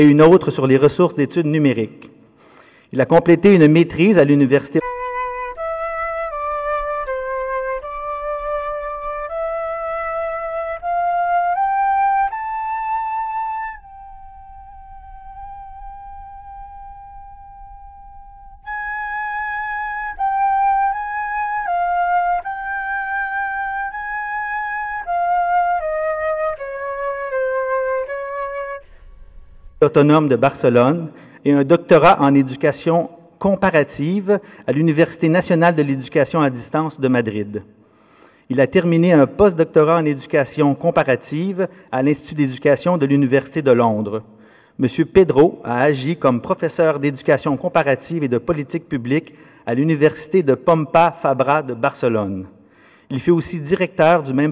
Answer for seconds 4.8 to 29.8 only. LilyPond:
\new Staff \with { instrumentName = "flute" } { \time 4/4 \tempo 4 = 80 b'4 e''4 d''4 c''4 | d''2 e''2 | f''4 g''4 a''2 | g''1~ |
g''2~ g''8 gis''4.~ | gis''8 g''4 gis''4 f''4 g''8~ | g''4. gis''4. f''4 | dis''4 cis''4 c''4 cis''4 | }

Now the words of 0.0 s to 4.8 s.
une autre sur les ressources d'études numériques. Il a complété une maîtrise à l'Université